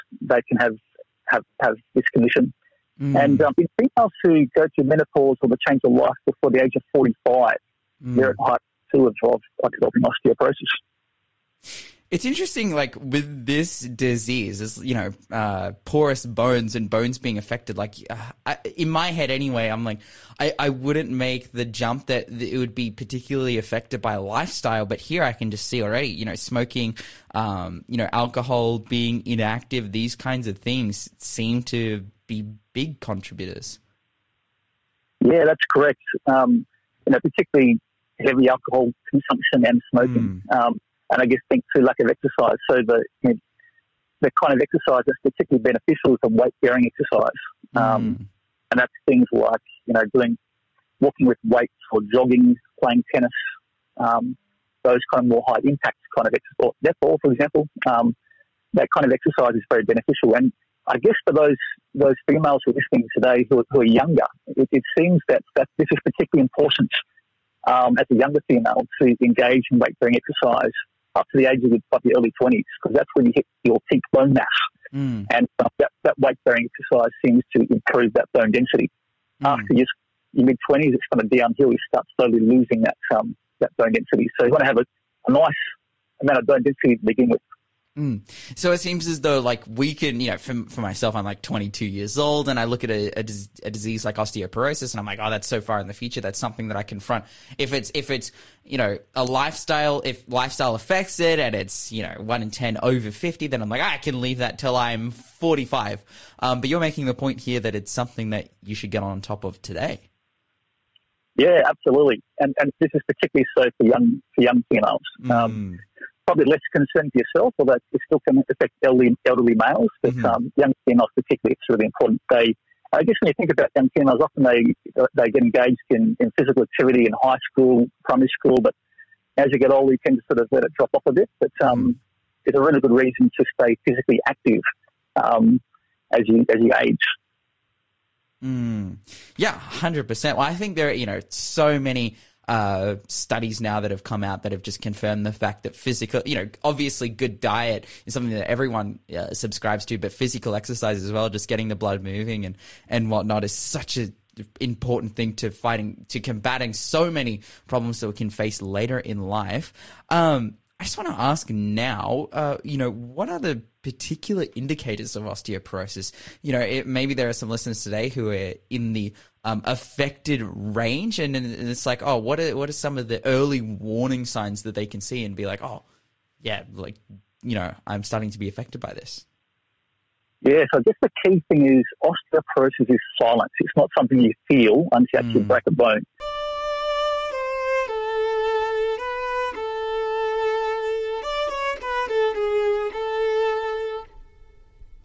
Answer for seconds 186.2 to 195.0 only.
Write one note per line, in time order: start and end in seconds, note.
186.20 187.31 D5
187.31 187.87 C5
187.87 188.98 A4
188.98 189.54 B4
189.55 191.22 A4
191.22 191.48 D5
191.48 191.76 C#5
191.81 192.08 B4
192.08 192.35 A4
192.35 192.91 G#4
192.92 194.04 A4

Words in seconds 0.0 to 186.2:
they can have have, have this condition. Mm. And um, in females who go through menopause or the change of life before the age of 45, Mm. they're at high too of, of, of developing osteoporosis. It's interesting, like with this disease, is you know, uh, porous bones and bones being affected. Like uh, I, in my head, anyway, I'm like, I, I wouldn't make the jump that it would be particularly affected by lifestyle. But here, I can just see already, you know, smoking, um, you know, alcohol, being inactive, these kinds of things seem to be big contributors. Yeah, that's correct. Um, you know, particularly heavy alcohol consumption and smoking. Um, and I guess think to lack of exercise. So the you know, the kind of exercise that's particularly beneficial is the weight bearing exercise. Um, and that's things like you know doing walking with weights or jogging, playing tennis, um, those kind of more high impact kind of exercise. Netball, for example, um, that kind of exercise is very beneficial. And I guess for those those females who are listening today who, are- who are younger, it, it seems that, that this is particularly important um, as a younger female to engage in weight bearing exercise up to the age of like the early 20s because that's when you hit your peak bone mass. Mm. And uh, that, that weight bearing exercise seems to improve that bone density. After your, your mid 20s, it's kind of downhill. You start slowly losing that, um, that bone density. So you want to have a, a nice amount of bone density to begin with. So it seems as though like we can, you know, for, for myself, I'm like 22 years old and I look at a, a, a disease like osteoporosis and I'm like, oh, that's so far in the future. That's something that I confront. If it's, if it's, you know, a lifestyle, if lifestyle affects it and it's, you know, one in 10 over 50, then I'm like, I can leave that till I'm 45. Um, but you're making the point here that it's something that you should get on top of today. Yeah, absolutely. And, and this is particularly so for young, for young females. Um, probably less concern for yourself, although it still can affect elderly, elderly males, but um, young females particularly, it's really important. They, I guess when you think about young females, often they they get engaged in, in physical activity in high school, primary school, but as you get older, you tend to sort of let it drop off a bit. But um, it's a really good reason to stay physically active um, as you as you age. Yeah, hundred percent. Well, I think there are you know so many uh, studies now that have come out that have just confirmed the fact that physical, you know, obviously good diet is something that everyone uh, subscribes to, but physical exercise as well, just getting the blood moving and and whatnot is such a important thing to fighting to combating so many problems that we can face later in life. Um, I just want to ask now, uh, you know, what are the particular indicators of osteoporosis? You know, it, maybe there are some listeners today who are in the um, affected range, and, and it's like, oh, what are what are some of the early warning signs that they can see and be like, oh, yeah, like you know, I'm starting to be affected by this. Yeah, so I guess the key thing is osteoporosis is silence. It's not something you feel until you actually break a bone.